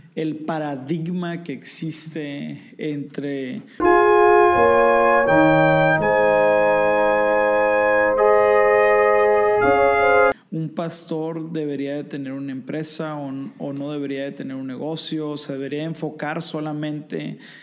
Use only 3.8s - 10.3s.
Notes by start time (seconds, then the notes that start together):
3.80 F4 G#4 G#5
4.52 A#3 C#5
5.27 D#3 D#4 G5
5.98 G#3 C5 G#5
8.16 G#4 D#5
9.60 C#4 C#5 F5
9.99 C5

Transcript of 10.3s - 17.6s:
un pastor debería de tener una empresa o, no debería de tener un negocio, se debería enfocar solamente